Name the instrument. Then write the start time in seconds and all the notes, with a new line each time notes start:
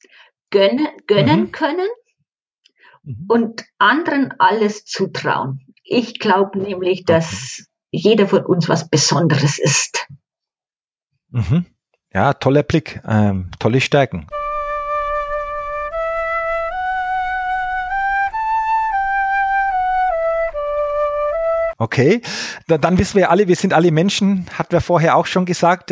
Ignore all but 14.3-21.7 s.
flute
14.31 D5
15.91 E5
16.70 F#5
17.89 G5
18.31 A5
18.92 G5
19.71 F#5
20.10 E5
20.53 D5
21.32 E5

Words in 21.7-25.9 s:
Okay, da, dann wissen wir alle, wir sind alle Menschen, hat wir vorher auch schon gesagt,